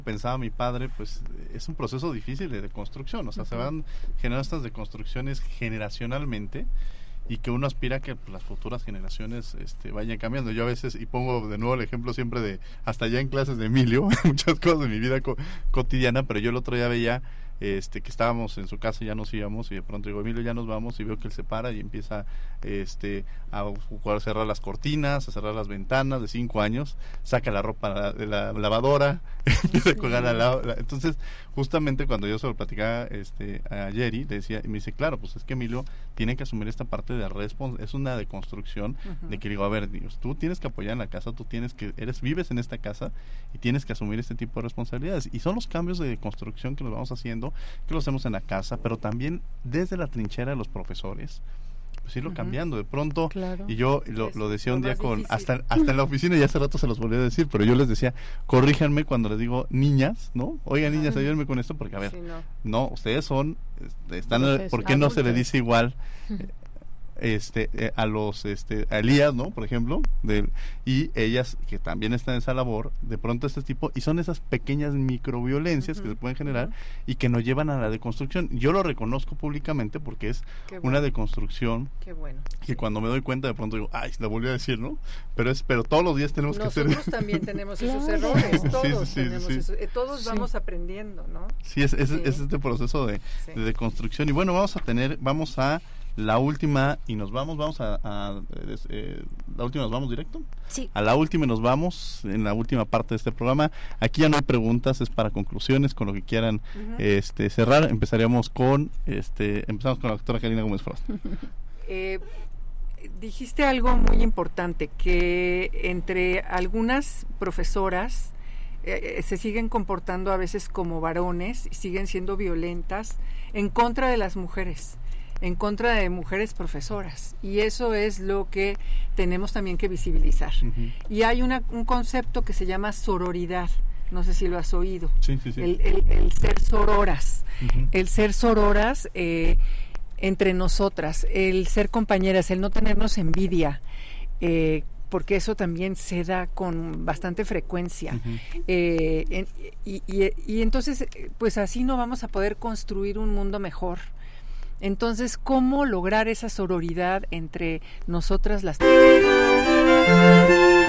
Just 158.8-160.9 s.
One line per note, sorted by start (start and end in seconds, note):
158.80 159.19 C4
158.80 159.22 E4
158.80 159.62 G4
158.80 159.20 C5
159.20 159.63 B3
159.20 159.64 D4
159.20 159.83 G5
159.63 160.05 C4
159.63 160.06 E4
159.63 159.85 D5
159.86 160.89 C5
159.86 160.48 F5
160.05 160.47 F3
160.05 160.45 A4
160.45 160.87 F4
160.45 160.89 F4
160.45 160.89 A5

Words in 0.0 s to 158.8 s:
pensaba mi padre, pues es un proceso difícil de deconstrucción, o sea, se van generando estas deconstrucciones generacionalmente y que uno aspira a que pues, las futuras generaciones este, vayan cambiando. Yo a veces, y pongo de nuevo el ejemplo siempre de, hasta ya en clases de Emilio, muchas cosas de mi vida cotidiana, pero yo el otro día veía este, que estábamos en su casa y ya nos íbamos y de pronto digo, Emilio, ya nos vamos y veo que él se para y empieza este, a, cerrar las cortinas, a cerrar las ventanas de cinco años, saca la ropa de la lavadora, empieza a colgar la, Entonces, justamente cuando yo se lo platicaba este, a Jerry, le decía, y me dice, claro, pues es que Emilio tiene que asumir esta parte de respons es una deconstrucción de que digo, a ver, Dios, tú tienes que apoyar en la casa, tú tienes que, eres, vives en esta casa y tienes que asumir este tipo de responsabilidades. Y son los cambios de construcción que nos vamos haciendo que lo hacemos en la casa, pero también desde la trinchera de los profesores, pues irlo cambiando. De pronto y yo lo, decía un día con hasta hasta en la oficina y hace rato se los volví a decir pero yo les decía corríjanme cuando les digo niñas no oigan niñas ayúdenme con esto porque a ver no. ustedes son este, están ¿por qué no se le dice igual este eh, a los este a Elías no por ejemplo de, y ellas que también están en esa labor de pronto este tipo y son esas pequeñas microviolencias que se pueden generar y que nos llevan a la deconstrucción. Yo lo reconozco públicamente porque es una deconstrucción Qué bueno. que cuando me doy cuenta de pronto digo ay la volví a decir no pero es pero todos los días tenemos que hacer nosotros también tenemos esos errores todos eh, todos vamos aprendiendo no sí es, es, es este proceso de, de deconstrucción. Y bueno vamos a tener vamos a la última y nos vamos, vamos a, eh, la última nos vamos directo. Sí. A la última nos vamos en la última parte de este programa. Aquí ya no hay preguntas, es para conclusiones, con lo que quieran este cerrar. Empezaríamos con este empezamos con la doctora Karina Gómez Frost. Eh, dijiste algo muy importante que entre algunas profesoras eh, se siguen comportando a veces como varones y siguen siendo violentas en contra de las mujeres en contra de mujeres profesoras. Y eso es lo que tenemos también que visibilizar. Y hay una, un concepto que se llama sororidad. No sé si lo has oído. El, ser sororas. El ser sororas eh, entre nosotras. El ser compañeras. El no tenernos envidia. Eh, porque eso también se da con bastante frecuencia. Eh, y, y, entonces, pues así no vamos a poder construir un mundo mejor. Entonces, ¿cómo lograr esa sororidad entre nosotras, las